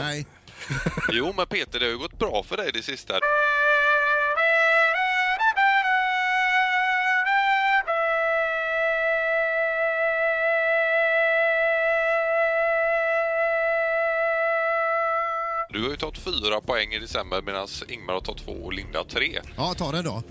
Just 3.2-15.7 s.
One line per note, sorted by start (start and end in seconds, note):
3.21 4.36 D5
4.36 4.93 E5
4.93 5.37 F#5
5.38 5.53 A5
5.55 5.83 G5
5.83 7.25 F#5
7.25 7.83 G5
7.86 15.69 E5